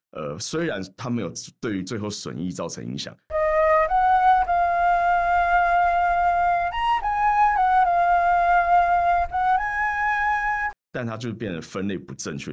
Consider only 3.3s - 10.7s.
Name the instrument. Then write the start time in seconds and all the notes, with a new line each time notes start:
flute
3.30 D#5
3.88 F#5
4.46 F5
6.71 A#5
7.01 G#5
7.56 F#5
7.84 F5
9.31 F#5
9.57 G#5